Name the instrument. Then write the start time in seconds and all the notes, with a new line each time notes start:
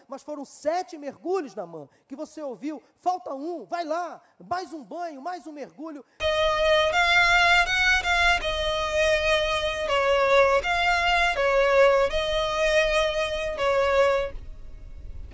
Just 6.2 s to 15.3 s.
violin
6.20 D#5
6.92 F5
7.65 F#5
8.02 F5
8.41 D#5
9.87 C#5
10.63 F5
11.35 C#5
12.10 D#5
13.57 C#5